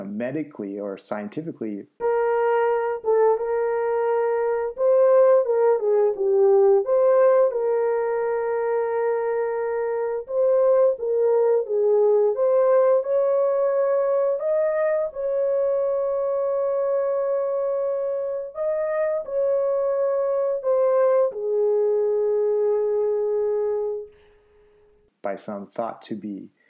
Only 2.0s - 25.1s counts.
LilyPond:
\new Staff \with { instrumentName = "horn" } { \time 4/4 \tempo 4 = 87 ais'4. a'8 ais'2 | c''4 ais'8 gis'8 g'4 c''4 | ais'1 | c''4 ais'4 gis'4 c''4 |
cis''2 dis''4 cis''4~ | cis''1 | dis''4 cis''2 c''4 | gis'1 | }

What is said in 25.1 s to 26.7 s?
by some thought to be